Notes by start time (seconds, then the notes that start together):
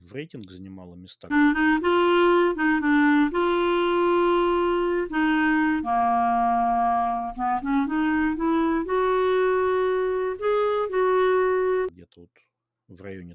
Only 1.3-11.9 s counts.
1.30 D4
1.53 D#4
1.81 F4
2.55 D#4
2.80 D4
3.31 F4
5.10 D#4
5.82 A#3
7.35 B3
7.61 C#4
7.86 D#4
8.35 E4
8.85 F#4
10.38 G#4
10.89 F#4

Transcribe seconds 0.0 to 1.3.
в рейтинг, занимала места